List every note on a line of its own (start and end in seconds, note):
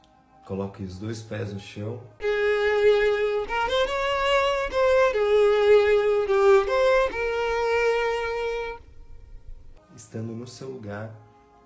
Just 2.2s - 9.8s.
2.20 3.45 G#4
3.48 3.68 A#4
3.68 3.86 C5
3.86 4.69 C#5
4.71 5.13 C5
5.13 6.27 G#4
6.27 6.67 G4
6.67 7.09 C5
7.11 8.78 A#4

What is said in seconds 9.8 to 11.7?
estando no seu lugar,